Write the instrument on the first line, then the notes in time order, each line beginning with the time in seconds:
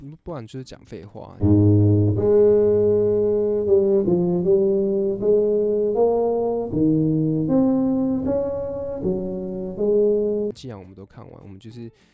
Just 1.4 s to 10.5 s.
tuba
1.40 G#2
2.16 G#3
3.66 G3
4.06 F3
4.43 G3
5.20 G#3
5.95 A#3
6.72 D#3
7.48 C4
8.25 C#4
9.03 F#3
9.77 G#3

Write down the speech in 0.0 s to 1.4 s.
不然就是讲废话。